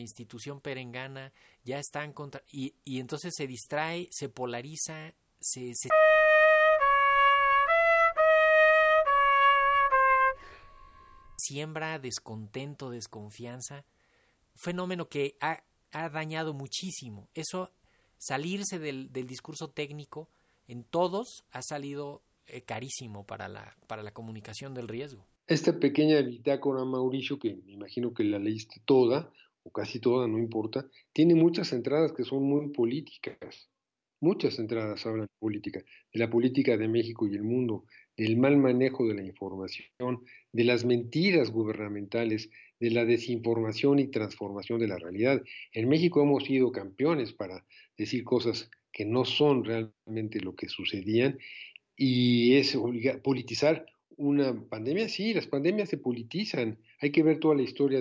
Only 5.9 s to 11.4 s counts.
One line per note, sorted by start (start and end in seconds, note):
5.90 6.79 D#5
6.79 7.67 C#5
7.67 8.12 E5
8.16 9.05 D#5
9.05 9.91 C#5
9.91 10.35 C5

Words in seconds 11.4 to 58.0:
siembra descontento, desconfianza. Fenómeno que ha, ha dañado muchísimo. Eso, salirse del, del discurso técnico, en todos ha salido eh, carísimo para la, para la comunicación del riesgo. Esta pequeña bitácora, Mauricio, que me imagino que la leíste toda, o casi toda, no importa, tiene muchas entradas que son muy políticas. Muchas entradas hablan de política, de la política de México y el mundo, del mal manejo de la información, de las mentiras gubernamentales, de la desinformación y transformación de la realidad. En México hemos sido campeones para decir cosas que no son realmente lo que sucedían y es politizar una pandemia, sí, las pandemias se politizan. Hay que ver toda la historia